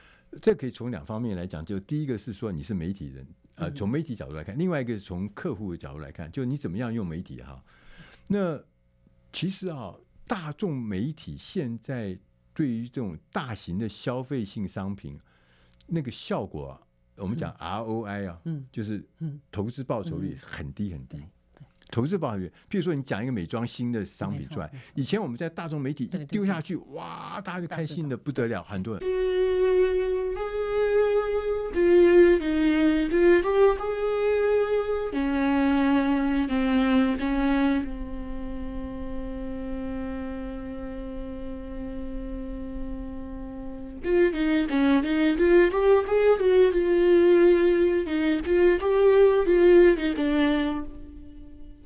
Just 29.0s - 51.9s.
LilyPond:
\new Staff \with { instrumentName = "viola" } { \time 4/4 \tempo 4 = 88 fis'2 gis'2 | f'4 dis'4 f'8 g'8 gis'4~ | gis'4 cis'2 c'4 | cis'4 c'2.~ |
c'1~ | c'2 f'8 dis'8 cis'8 dis'8 | f'8 g'8 gis'8 fis'8 f'2 | dis'8 f'8 g'4 f'8. dis'16 d'4 | }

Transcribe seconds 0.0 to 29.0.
这可以从两方面来讲，就第一个是说你是媒体人，呃，从媒体角度来看；另外一个是从客户的角度来看，就你怎么样用媒体哈。那其实啊。大众媒体现在对于这种大型的消费性商品，那个效果啊，我们讲 ROI 啊，嗯，就是 投资报酬率很低很低。投资报酬率，譬如说你讲一个美妆新的商品出来，以前我们在大众媒体一丢下去，哇，大家就开心的不得了，很多人。